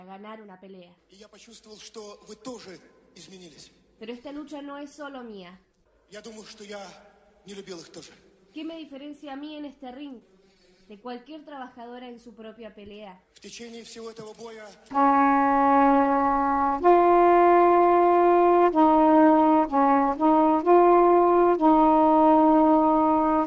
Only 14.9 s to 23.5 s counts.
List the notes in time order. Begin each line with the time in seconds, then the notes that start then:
14.91 C#4
16.80 F4
18.71 D#4
19.67 C#4
20.16 D#4
20.62 F4
21.57 D#4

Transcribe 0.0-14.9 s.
a ganar una pelea. И я почувствовал, что вы тоже изменились. Pero esta lucha no es solo mía. Я думаю, что я не любил их тоже. ¿Qué me diferencia a mí en este ring de cualquier trabajadora en su propia pelea?